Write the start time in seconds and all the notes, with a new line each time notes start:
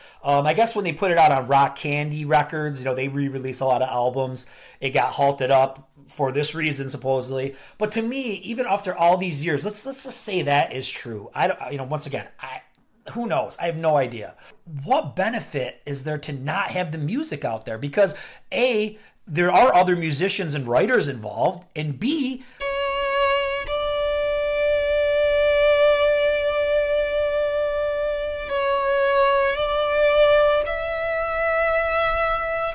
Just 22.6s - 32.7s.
22.60 C#5
23.67 D5
28.49 C#5
29.56 D5
30.66 E5